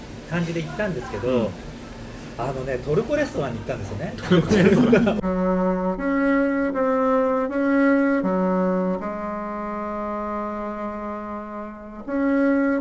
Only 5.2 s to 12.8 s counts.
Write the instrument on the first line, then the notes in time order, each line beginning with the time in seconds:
bassoon
5.21 F#3
5.97 C#4
6.73 C4
7.49 C#4
8.22 F#3
9.00 G#3
12.06 C#4